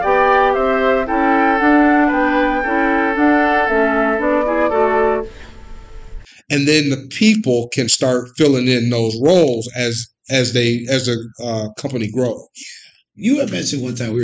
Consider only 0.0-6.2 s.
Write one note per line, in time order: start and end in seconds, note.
0.00 0.55 B3
0.00 1.05 G4
0.00 0.52 D5
0.00 0.53 G5
0.53 1.08 C4
0.53 1.06 C5
0.53 1.06 E5
1.05 1.60 C#4
1.05 1.57 E4
1.05 2.07 A4
1.05 1.58 G5
1.58 2.63 D4
1.58 2.11 D4
1.58 2.10 F#5
2.07 2.63 B3
2.07 2.59 B4
2.07 3.15 G5
2.63 3.16 C#4
2.63 3.13 E4
2.63 4.45 A4
3.13 3.65 D4
3.13 3.68 D4
3.13 3.68 F#5
3.68 4.18 A3
3.68 4.17 C#4
3.68 4.20 E5
4.17 4.70 B3
4.17 4.43 D4
4.17 5.25 D5
4.45 4.70 E4
4.45 4.69 G#4
4.69 5.23 A3
4.69 5.22 F#4
4.69 5.21 A4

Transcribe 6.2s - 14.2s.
and then the people can start filling in those roles as as they as a uh, company grows. You had mentioned one time we